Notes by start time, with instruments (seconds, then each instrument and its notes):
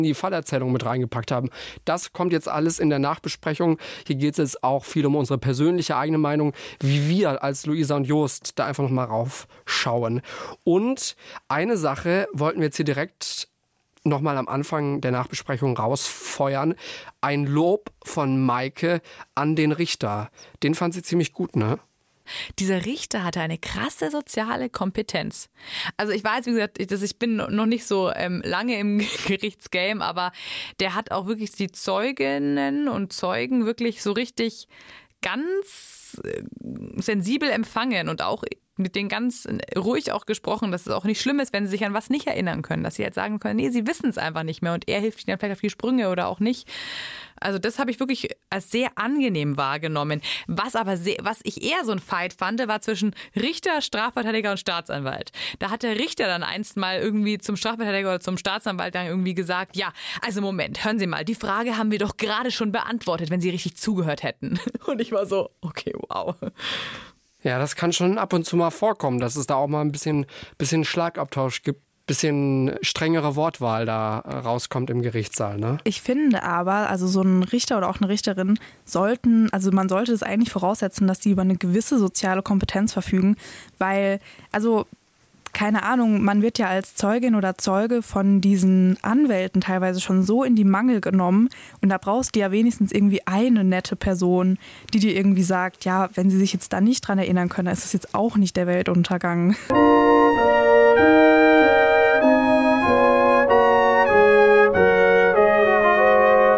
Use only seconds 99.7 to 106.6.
99.70 tuba D4, trombone F4, horn A#4, trumpet A#5
100.35 tuba A#3, trombone A#4, horn D5
100.96 tuba D#4, horn D#5, trumpet G5
101.61 tuba C#4
102.21 tuba C4, trombone D#4, trumpet G#5
102.81 tuba B3, trombone F4, horn C#5
103.48 tuba A#3, trombone F#4, trumpet A#5
104.05 tuba G#3, trombone G#4, trumpet G#5
104.73 tuba F#3, trombone A#4, trumpet F#5
105.33 tuba G#3, trombone G#4, trumpet D#5
105.65 trombone F#4
105.83 trombone F4
105.96 trombone F#4, horn C5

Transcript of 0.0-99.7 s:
die Fallerzählung mit reingepackt haben? Das kommt jetzt alles in der Nachbesprechung. Hier geht es jetzt auch viel um unsere persönliche eigene Meinung, wie wir als Luisa und Jost da einfach nochmal raufschauen. Und eine Sache wollten wir jetzt hier direkt nochmal am Anfang der Nachbesprechung rausfeuern. Ein Lob von Maike an den Richter. Den fand sie ziemlich gut, ne? Dieser Richter hatte eine krasse soziale Kompetenz. Also ich weiß, wie gesagt, ich, ich bin noch nicht so ähm, lange im Gerichtsgame, aber der hat auch wirklich die Zeuginnen und Zeugen wirklich so richtig ganz äh, sensibel empfangen und auch mit denen ganz ruhig auch gesprochen, dass es auch nicht schlimm ist, wenn sie sich an was nicht erinnern können, dass sie halt sagen können, nee, sie wissen es einfach nicht mehr und er hilft ihnen vielleicht auf die Sprünge oder auch nicht. Also das habe ich wirklich als sehr angenehm wahrgenommen. Was aber sehr, was ich eher so ein Fight fand, war zwischen Richter, Strafverteidiger und Staatsanwalt. Da hat der Richter dann einst mal irgendwie zum Strafverteidiger oder zum Staatsanwalt dann irgendwie gesagt, ja, also Moment, hören Sie mal, die Frage haben wir doch gerade schon beantwortet, wenn Sie richtig zugehört hätten. Und ich war so, okay, wow. Ja, das kann schon ab und zu mal vorkommen, dass es da auch mal ein bisschen, bisschen Schlagabtausch gibt bisschen strengere Wortwahl da äh, rauskommt im Gerichtssaal. Ne? Ich finde aber, also so ein Richter oder auch eine Richterin sollten, also man sollte es eigentlich voraussetzen, dass sie über eine gewisse soziale Kompetenz verfügen, weil, also keine Ahnung, man wird ja als Zeugin oder Zeuge von diesen Anwälten teilweise schon so in die Mangel genommen und da brauchst du ja wenigstens irgendwie eine nette Person, die dir irgendwie sagt, ja, wenn sie sich jetzt da nicht dran erinnern können, dann ist es jetzt auch nicht der Weltuntergang.